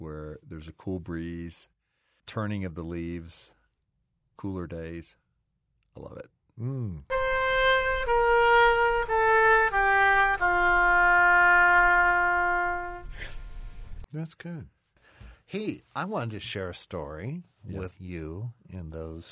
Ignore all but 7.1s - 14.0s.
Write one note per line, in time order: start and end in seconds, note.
7.10 8.06 C5
8.06 9.05 A#4
9.08 9.71 A4
9.71 10.37 G4
10.39 13.03 F4